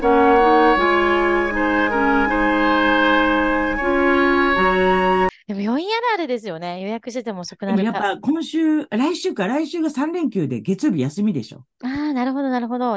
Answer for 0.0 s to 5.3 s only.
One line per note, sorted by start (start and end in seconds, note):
0.00 0.75 A#3
0.00 0.38 C#4
0.00 1.53 C#5
0.00 0.77 F#5
0.40 0.77 D#4
0.75 3.79 G#3
0.75 1.50 F4
0.75 4.55 G#5
1.50 1.87 D#4
1.50 1.90 C5
1.90 2.26 C#4
1.90 2.28 A#4
2.26 3.78 D#4
2.26 3.76 C5
3.76 4.55 C#4
3.76 4.54 F4
3.76 5.28 C#5
4.54 5.29 F#3
4.54 5.29 F#4
4.54 5.29 A#5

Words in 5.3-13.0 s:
でも病院あるあるですよね。予約してても遅くでもやっなるから。ぱ今週、来週か、来週が3連休で月曜日休みでしょ。ああ、なるほど、なるほど。